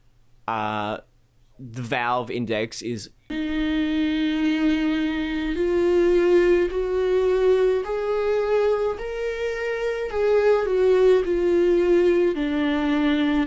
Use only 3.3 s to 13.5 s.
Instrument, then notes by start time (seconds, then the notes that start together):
viola
3.30 D#4
5.55 F4
6.70 F#4
7.84 G#4
8.98 A#4
10.10 G#4
10.66 F#4
11.25 F4
12.35 D4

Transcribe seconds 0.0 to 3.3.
uh the Valve Index is